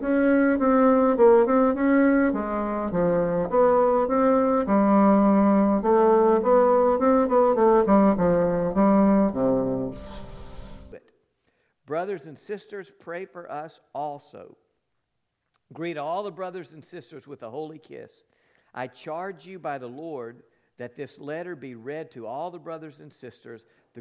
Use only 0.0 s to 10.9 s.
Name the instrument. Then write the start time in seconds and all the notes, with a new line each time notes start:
bassoon
0.00 C#4
0.58 C4
1.17 A#3
1.45 C4
1.74 C#4
2.32 G#3
2.91 F3
3.49 B3
4.07 C4
4.66 G3
5.82 A3
6.42 B3
6.98 C4
7.28 B3
7.54 A3
7.86 G3
8.17 F3
8.74 G3
9.32 C3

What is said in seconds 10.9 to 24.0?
it. Brothers and sisters, pray for us also Greet all the brothers and sisters with a holy kiss. I charge you by the Lord that this letter be read to all the brothers and sisters. The